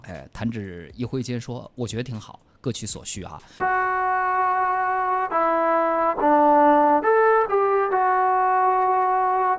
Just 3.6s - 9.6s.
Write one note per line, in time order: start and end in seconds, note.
3.60 5.30 F#4
5.30 6.16 E4
6.20 7.02 D4
7.02 7.45 A4
7.48 7.91 G4
7.91 9.58 F#4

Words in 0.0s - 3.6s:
哎，弹指一挥间说，我觉得挺好，各取所需啊。